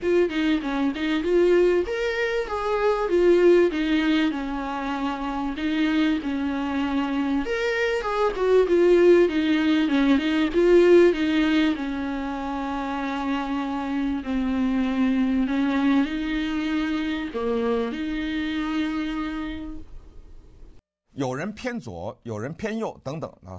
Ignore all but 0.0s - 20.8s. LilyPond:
\new Staff \with { instrumentName = "viola" } { \time 4/4 \tempo 4 = 97 f'8 dis'8 cis'8 dis'8 f'4 ais'4 | gis'4 f'4 dis'4 cis'4~ | cis'4 dis'4 cis'2 | ais'4 gis'8 fis'8 f'4 dis'4 |
cis'8 dis'8 f'4 dis'4 cis'4~ | cis'2. c'4~ | c'4 cis'4 dis'2 | ais4 dis'2. | }